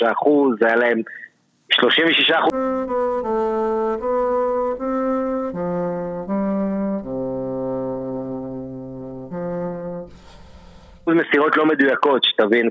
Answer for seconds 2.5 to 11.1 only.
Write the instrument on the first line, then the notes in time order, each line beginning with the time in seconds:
bassoon
2.50 C4
2.87 B3
3.22 A3
3.99 B3
4.78 C4
5.52 F3
6.26 G3
7.02 C3
9.30 F3